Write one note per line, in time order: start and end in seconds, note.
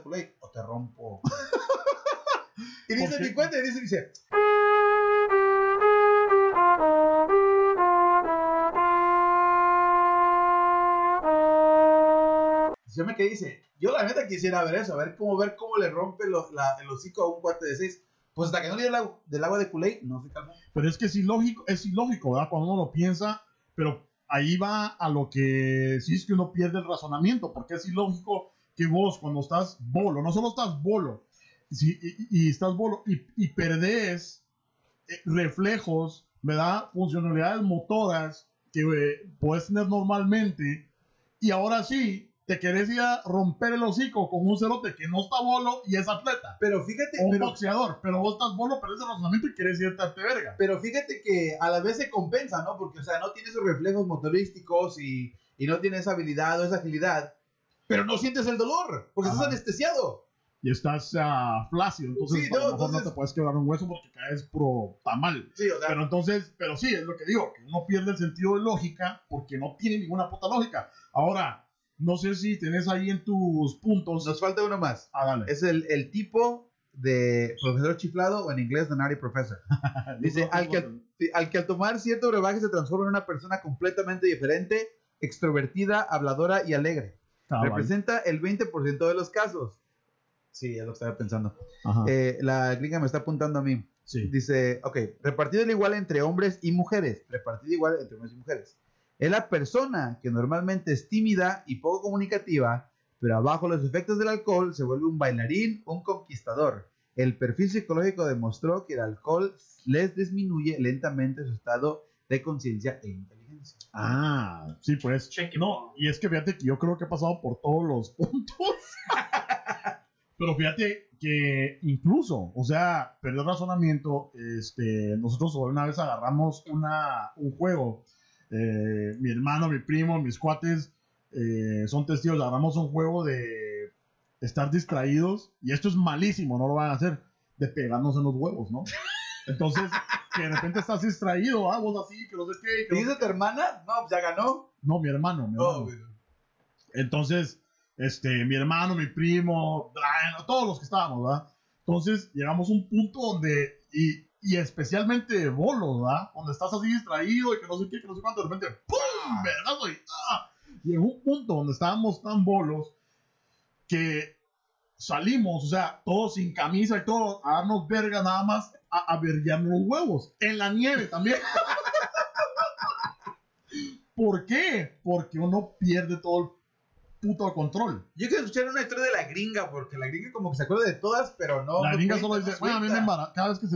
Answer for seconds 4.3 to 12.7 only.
4.32 5.29 G#4
5.29 5.79 G4
5.80 6.28 G#4
6.28 6.53 G4
6.54 6.78 F4
6.78 7.28 D#4
7.28 7.77 G4
7.77 8.24 F4
8.24 8.73 E4
8.75 11.22 F4
11.22 12.71 D#4